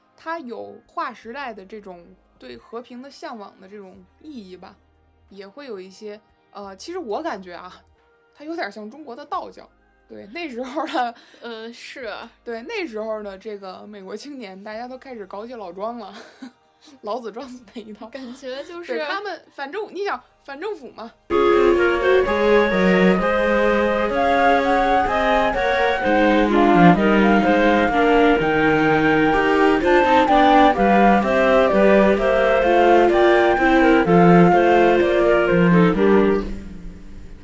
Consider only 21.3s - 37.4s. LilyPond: <<
  \new Staff \with { instrumentName = "flute" } { \time 4/4 \tempo 4 = 127 cis''2. dis''4~ | dis''2 f''4 fis''4 | gis''4 fis''2 f''4 | dis''8 f''2~ f''8 g''4~ |
g''2 a''4 g''4 | f''4 e''4 d''4 e''4 | f''4 g''2 f''4~ | f''4 d''4 c''4 ais'4 | }
  \new Staff \with { instrumentName = "clarinet" } { \time 4/4 gis'4 ais'8 c''8 cis''2 | c''2 cis''2 | dis''4 cis''4 c''4 f'4 | ais'4 c''4 ais'2~ |
ais'2 c''4 d''4 | b'4 c''4 b'4 c''4~ | c''4 d''4 c''8 ais'8 a'4 | c''4. ais'4 a'8 g'4 | }
  \new Staff \with { instrumentName = "viola" } { \time 4/4 f'4. fis'8 gis'4 ais'4 | gis'1~ | gis'4 ais'4 dis'4 d'4 | dis'2 d'4 dis'4~ |
dis'4 g'4 f'8 dis'8 d'4 | g'1 | f'2 e'4 f'4~ | f'2~ f'8 dis'8 d'4 | }
  \new Staff \with { instrumentName = "cello" } { \time 4/4 cis'8 c'8 ais4 gis4 fis4 | gis2 cis'2 | c'4 ais4 gis4. f8 | g4 gis4 ais4 dis4~ |
dis4 dis'4 d'8 c'8 b4 | g4 c'4 g4 ais4 | a4 ais4 c'4 f4 | a4 ais4 f4 g4 | }
>>